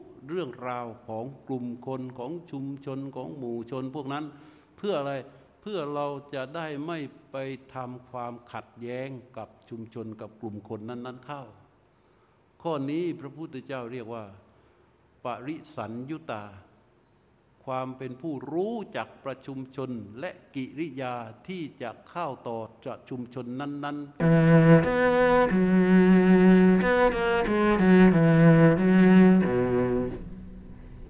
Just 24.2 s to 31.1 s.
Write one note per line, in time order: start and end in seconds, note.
24.20 24.83 E3
24.83 25.49 B3
25.50 26.81 F#3
26.81 27.12 B3
27.12 27.44 A#3
27.47 27.79 G#3
27.79 28.12 F#3
28.12 28.76 E3
28.76 29.41 F#3
29.44 30.09 B2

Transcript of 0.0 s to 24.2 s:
เรื่องราวของกลุ่มคนของชุมชนของหมู่ชนพวกนั้นเพื่ออะไรเพื่อเราจะได้ไม่ไปทำความขัดแย้งกับชุมชนกับกลุ่มคนนั้น ๆ เข้าข้อนี้พระพุทธเจ้าเรียกว่าปริสัญยุตาความเป็นผู้รู้จักประชุมชนและกิริยาที่จะเข้าต่อประชุมชนนั้น